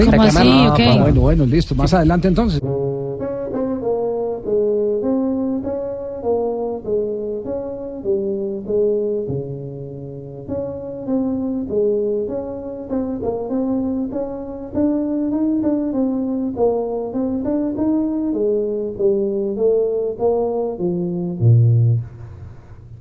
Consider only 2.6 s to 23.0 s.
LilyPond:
\new Staff \with { instrumentName = "tuba" } { \time 4/4 \tempo 4 = 99 cis4 cis'8 c'8 ais4 gis4 | c'4 cis'4 ais4 gis4 | cis'4 g4 gis4 cis4~ | cis4 cis'4 c'4 gis4 |
cis'4 c'8 ais8 c'4 cis'4 | d'4 dis'8 d'8 c'4 ais4 | c'8 d'8 dis'4 gis4 g4 | a4 ais4 f4 ais,4 | }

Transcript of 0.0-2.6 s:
¿Cómo así? Ah, ok. pa- bueno, bueno, listo. Más adelante entonces.